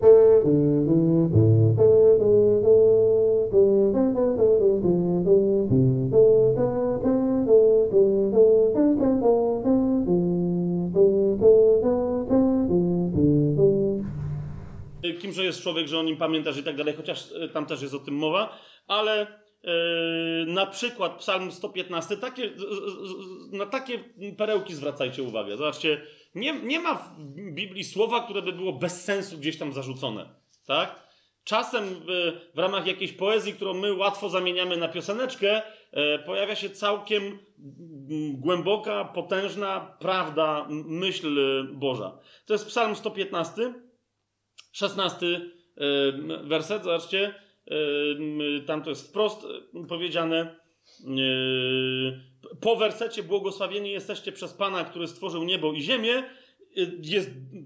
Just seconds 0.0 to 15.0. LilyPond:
\new Staff \with { instrumentName = "tuba" } { \time 4/4 \tempo 4 = 137 a4 d4 e4 a,4 | a4 gis4 a2 | g4 c'8 b8 a8 g8 f4 | g4 c4 a4 b4 |
c'4 a4 g4 a4 | d'8 c'8 ais4 c'4 f4~ | f4 g4 a4 b4 | c'4 f4 d4 g4 | }